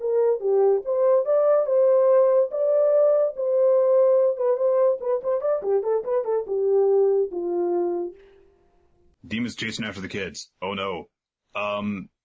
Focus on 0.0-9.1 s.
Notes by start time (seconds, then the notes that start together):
0.00 A#4
0.40 G4
0.84 C5
1.25 D5
1.66 C5
2.51 D5
3.36 C5
4.37 B4
4.57 C5
5.00 B4
5.23 C5
5.41 D5
5.62 G4
5.83 A4
6.04 B4
6.24 A4
6.47 G4
7.31 F4